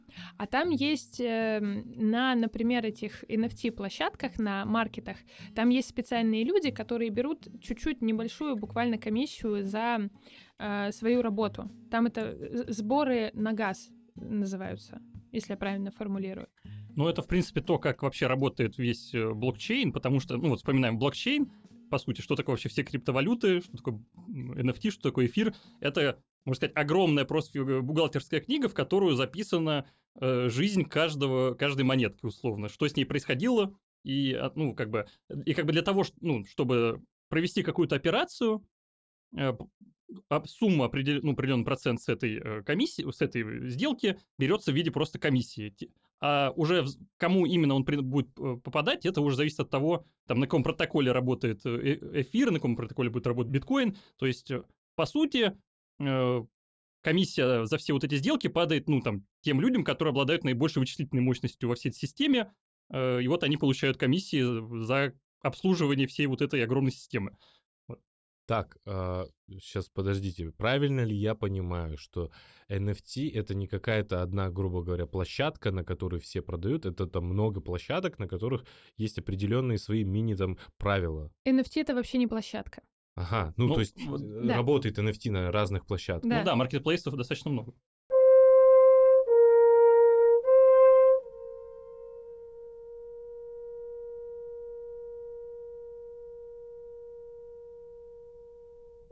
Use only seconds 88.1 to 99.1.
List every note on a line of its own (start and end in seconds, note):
88.10 89.27 C5
89.27 90.44 A#4
90.44 91.22 C5
91.22 99.11 A#4